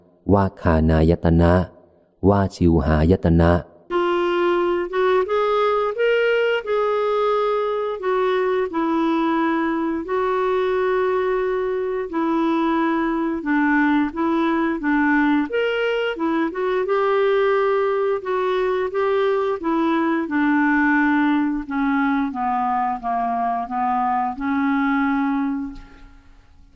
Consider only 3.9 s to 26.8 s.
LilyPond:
\new Staff \with { instrumentName = "clarinet" } { \time 4/4 \tempo 4 = 88 f'4. fis'8 gis'4 ais'4 | gis'2 fis'4 e'4~ | e'4 fis'2. | e'2 d'4 e'4 |
d'4 ais'4 e'8 fis'8 g'4~ | g'4 fis'4 g'4 e'4 | d'2 cis'4 b4 | ais4 b4 cis'2 | }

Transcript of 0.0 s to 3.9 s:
ว่าคานายตนะว่าชิวหายตนะ